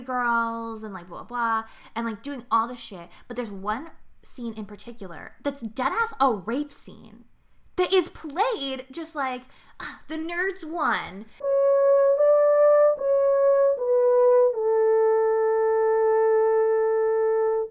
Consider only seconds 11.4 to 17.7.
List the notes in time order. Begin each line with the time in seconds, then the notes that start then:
11.40 C#5
12.17 D5
12.98 C#5
13.77 B4
14.53 A4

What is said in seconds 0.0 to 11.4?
girls and like blah blah blah, and like doing all this shit. But there's one scene in particular that's dead ass a rape scene that is played just like ah, the nerds won.